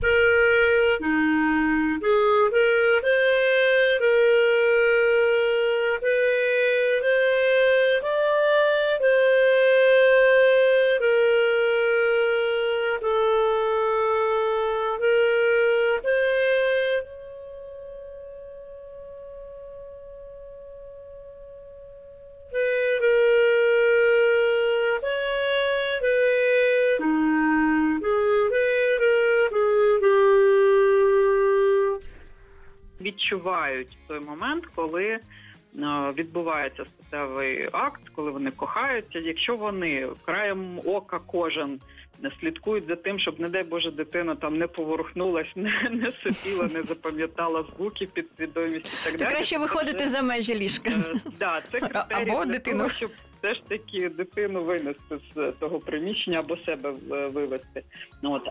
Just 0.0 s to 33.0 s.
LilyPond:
\new Staff \with { instrumentName = "clarinet" } { \time 4/4 \tempo 4 = 60 ais'4 dis'4 gis'8 ais'8 c''4 | ais'2 b'4 c''4 | d''4 c''2 ais'4~ | ais'4 a'2 ais'4 |
c''4 cis''2.~ | cis''2~ cis''8 b'8 ais'4~ | ais'4 cis''4 b'4 dis'4 | gis'8 b'8 ais'8 gis'8 g'2 | }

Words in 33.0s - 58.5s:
відчувають в той момент, коли е, відбувається статевий акт, коли вони кохаються. Якщо вони краєм ока кожен слідкують за тим, щоб, не дай Боже, дитина там не поворухнулась, не не сиділа, не запам'ятала звуки під свідомість і так далі. Краще виходити за межі ліжка. Е, да, це критерій Або дитину. Того, щоб все ж таки дитину винести з того приміщення або себе вивести. От.